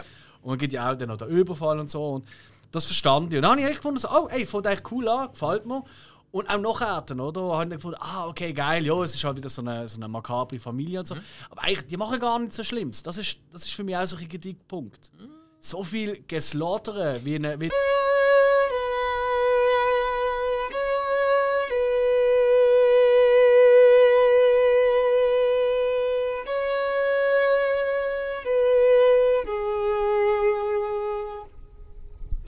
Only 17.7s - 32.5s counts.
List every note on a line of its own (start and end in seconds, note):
17.70 18.70 C#5
18.70 20.70 B4
20.71 21.70 C#5
21.70 26.45 B4
26.46 28.44 C#5
28.44 29.44 B4
29.45 31.45 G#4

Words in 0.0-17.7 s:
Ja. Und dann gibt ja auch dann noch den Überfall und so. Und das verstand ich. Und dann habe ich gefunden, so, oh, ey, fängt echt cool an, gefällt mir. Und auch nachher, dann, oder? Habe ich dann gefunden, ah, okay, geil, ja, es ist halt wieder so eine, so eine makabre Familie und so. Aber eigentlich, die machen gar nichts so Schlimmes. Das ist, das ist für mich auch so ein Kritikpunkt. So viel Geslaughtern, wie, eine, wie